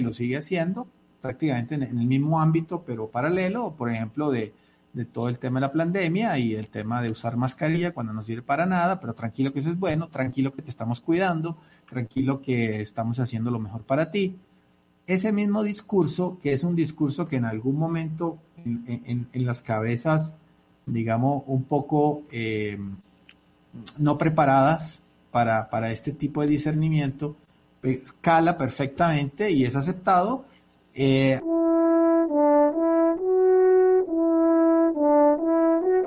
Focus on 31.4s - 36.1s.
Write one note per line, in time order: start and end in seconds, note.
31.40 32.28 E4
32.28 32.72 D4
32.72 33.16 E4
33.16 34.05 F#4
34.07 34.94 E4
34.94 35.37 D4
35.37 35.81 E4
35.82 36.04 F#4